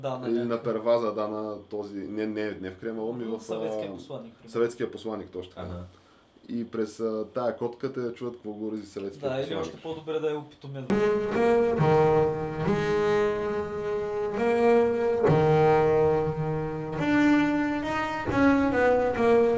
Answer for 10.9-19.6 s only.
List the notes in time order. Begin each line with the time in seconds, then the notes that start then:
10.90 G#3
11.35 A#3
11.79 D#3
12.65 G#3
14.37 A#3
15.28 D#3
16.99 D4
17.82 D#4
18.30 C#4
18.71 B3
19.16 A#3